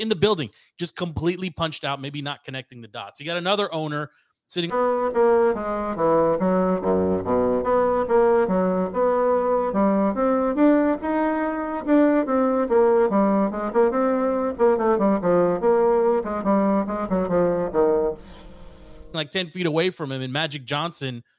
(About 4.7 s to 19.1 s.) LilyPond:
\new Staff \with { instrumentName = "bassoon" } { \time 4/4 \tempo 4 = 143 b4 ais4 gis4 e4 | fis4 fis,4 b,4 b4 | ais4 fis4 b2 | g4 c'4 d'4 dis'4~ |
dis'4 d'4 c'4 ais4 | g4 gis8 ais8 c'4. ais8 | a8 g8 f4 ais4. gis8 | g4 gis8 fis8 f4 dis4 | }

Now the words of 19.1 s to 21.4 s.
like 10 feet away from him and Magic Johnson